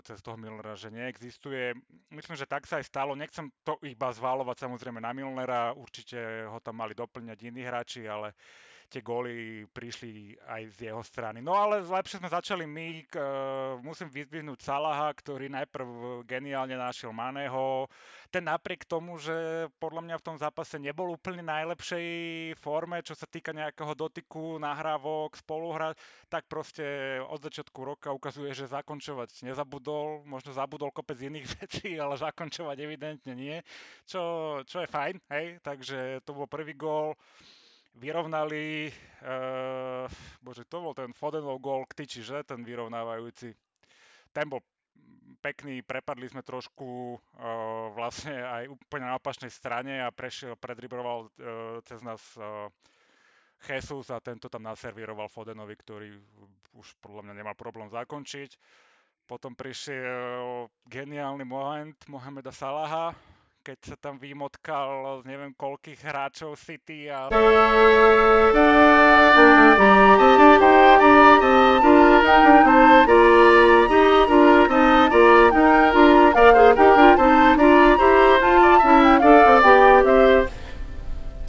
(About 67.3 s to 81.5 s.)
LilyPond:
<<
  \new Staff \with { instrumentName = "flute" } { \time 4/4 \tempo 4 = 146 e''2. fis''4~ | fis''4 g''4 ais''4 a''4 | g''4 ais''4 a''2 | g''4 a''4 ais''2~ |
ais''2 a''4 ais''4 | g''4 ais''4 f''4 g''4 | a''4 ais''2 a''4~ | a''8 g''8 f''4 g''4 e''4 | }
  \new Staff \with { instrumentName = "oboe" } { \time 4/4 cis''2. d''4~ | d''2. dis''8 d''8 | c''4 d''4 dis''4 ais'4~ | ais'4 c''4 d''2 |
dis''4 ais'4 dis''4 d''4 | ais'2 d''8 c''8 ais'4 | c''4 d''4 c''4. d''8 | e''4 d''2 c''4 | }
  \new Staff \with { instrumentName = "clarinet" } { \time 4/4 a'1~ | a'4 d'4 g'2~ | g'2. f'4 | dis'2 f'2 |
g'4 f'4 dis'4 f'4 | dis'4 f'4 ais'8 gis'8 g'8 f'8 | dis'4 f'4 g'4 f'4 | e'4 a'4 g'2 | }
  \new Staff \with { instrumentName = "bassoon" } { \time 4/4 a2. d'4~ | d'4 ais8 a8 g4 c'8 d'8 | dis'4 d'4 c'4 d'4 | dis'8 d'8 c'4 ais2 |
dis'4 d'4 c'4 ais4 | dis'4 d'4 ais4 dis'8 d'8 | c'4 d'4 e'4 f'4 | cis'4 d'8 c'8 b4 c'4 | }
>>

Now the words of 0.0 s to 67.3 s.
cez toho Milnera, že neexistuje. Myslím, že tak sa aj stalo. Nechcem to iba zválovať samozrejme na Milnera, určite ho tam mali doplňať iní hráči, ale tie góly prišli aj z jeho strany. No ale lepšie sme začali my. Uh, musím vyzdvihnúť Salaha, ktorý najprv geniálne našiel Maného. Ten napriek tomu, že podľa mňa v tom zápase nebol úplne najlepšej forme, čo sa týka nejakého dotyku, nahrávok, spoluhrať tak proste od začiatku roka ukazuje, že zakončovať nezabudol, možno zabudol kopec iných vecí, ale zakončovať evidentne nie, čo, čo je fajn, hej, takže to bol prvý gól vyrovnali, uh, bože, to bol ten Fodenov gól k tyči, že, ten vyrovnávajúci. Ten bol pekný, prepadli sme trošku uh, vlastne aj úplne na opačnej strane a prešiel, predribroval uh, cez nás uh, Jesus a tento tam naservíroval Fodenovi, ktorý už podľa mňa nemal problém zakončiť. Potom prišiel geniálny moment Mohameda Salaha, keď sa tam vymotkal z neviem koľkých hráčov City a